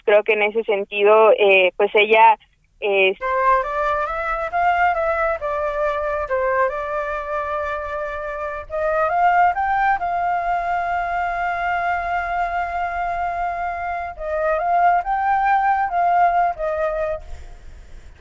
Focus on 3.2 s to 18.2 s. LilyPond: \new Staff \with { instrumentName = "flute" } { \time 4/4 \tempo 4 = 137 c''4 d''4 e''4 f''4 | e''4 d''2 c''4 | d''1~ | d''8 dis''4 f''4 g''4 f''8~ |
f''1~ | f''1~ | f''4 dis''4 f''4 g''4~ | g''4 f''4. dis''4. | }